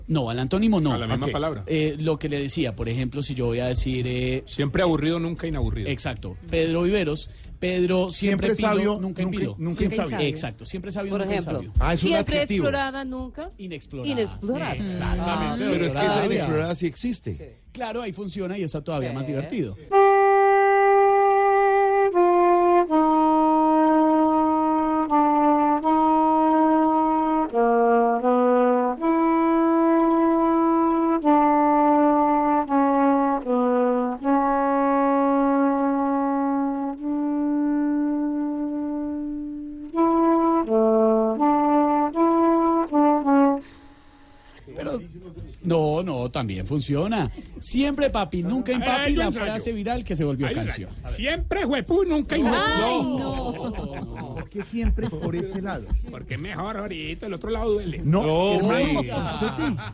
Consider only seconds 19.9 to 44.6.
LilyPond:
\new Staff \with { instrumentName = "saxophone" } { \time 4/4 \tempo 4 = 81 g'2. f'4 | dis'2. d'4 | dis'2~ dis'16 ais4 b8.~ | b16 e'2. d'8.~ |
d'4~ d'16 cis'4 b4 cis'8.~ | cis'2. d'4~ | d'2. e'4 | a4 d'4 e'4 d'8 cis'8 | }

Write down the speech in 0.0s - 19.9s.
No, al antónimo no. A la misma palabra. Eh, lo que le decía, por ejemplo, si yo voy a decir. eh, Siempre aburrido, nunca inaburrido. Exacto. Pedro Viveros. Pedro siempre, Siempre pido, sabio, nunca impido. nunca Siempre. Exacto. Siempre sabio, Por nunca ejemplo. Ah, es un Siempre explorada, nunca. Inexplorada. Inexplorada. Exactamente. Pero es que esa inexplorada sí existe. Claro, ahí funciona y está todavía más divertido.